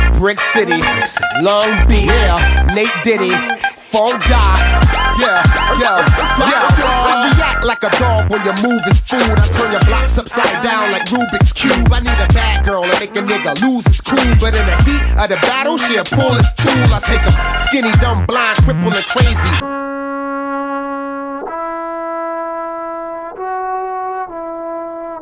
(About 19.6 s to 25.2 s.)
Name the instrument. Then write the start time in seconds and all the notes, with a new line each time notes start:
trombone
19.60 C#4
21.48 E4
23.37 F#4
24.28 E4